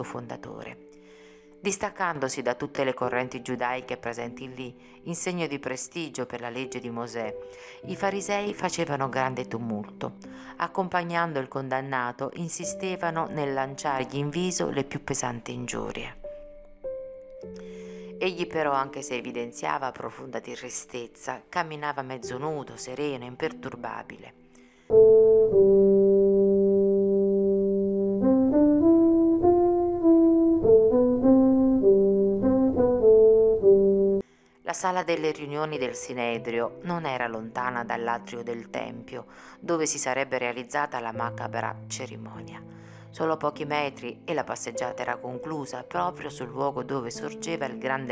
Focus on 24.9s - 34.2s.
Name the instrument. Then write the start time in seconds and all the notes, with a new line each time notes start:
tuba
24.90 A3
25.51 G3
28.21 C4
28.52 D4
28.80 E4
29.42 F4
30.01 E4
30.62 A3
30.90 B3
31.22 C4
31.81 G3
32.42 C4
32.76 B3
33.00 A3
33.61 G3